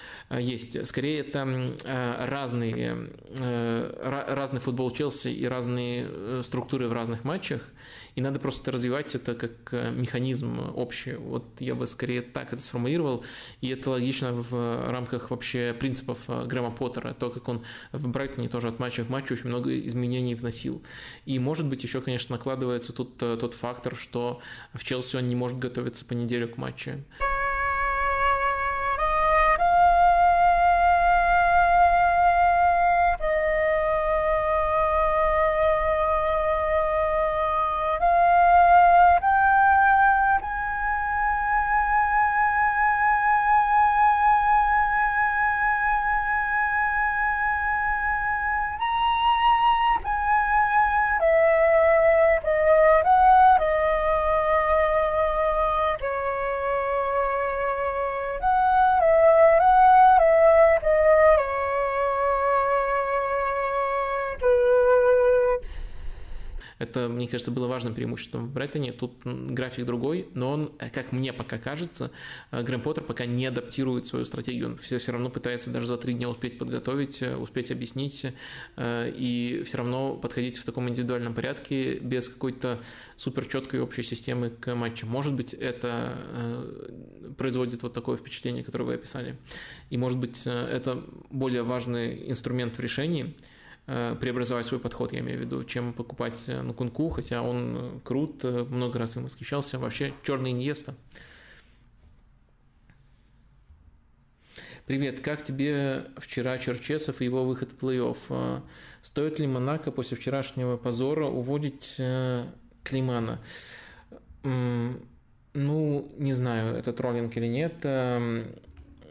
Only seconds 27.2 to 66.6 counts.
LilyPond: \new Staff \with { instrumentName = "flute" } { \time 4/4 \tempo 4 = 50 cis''4. dis''8 f''2~ | f''4 dis''2.~ | dis''4 f''4 g''4 gis''4~ | gis''1~ |
gis''2 ais''4 gis''4 | e''4 dis''8 fis''8 dis''2 | cis''2 fis''8 e''8 fis''8 e''8 | dis''8 cis''2~ cis''8 b'4 | }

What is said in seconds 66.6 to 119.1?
Это, мне кажется, было важным преимуществом в Брайтоне. Тут график другой, но он, как мне пока кажется, э, Грэм Поттер пока не адаптирует свою стратегию. Он все, все равно пытается даже за три дня успеть подготовить, э, успеть объяснить э, и все равно подходить в таком индивидуальном порядке без какой-то супер четкой общей системы к матчу. Может быть, это производит вот такое впечатление, которое вы описали. И может быть, это более важный инструмент в решении, Э, преобразовать свой подход, я имею в виду, чем покупать э, на Кунку, хотя он э, крут, много раз им восхищался. Вообще, черный Иньеста. Привет, как тебе вчера Черчесов и его выход в плей-офф? Стоит ли Монако после вчерашнего позора уводить Климана? Ну, не знаю, это троллинг или нет. Эм,